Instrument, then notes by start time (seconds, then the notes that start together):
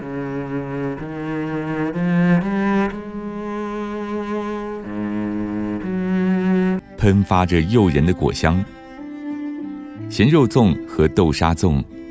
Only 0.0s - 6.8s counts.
cello
0.00 C#3
0.99 D#3
1.93 F3
2.41 G3
2.91 G#3
4.83 G#2
5.82 F#3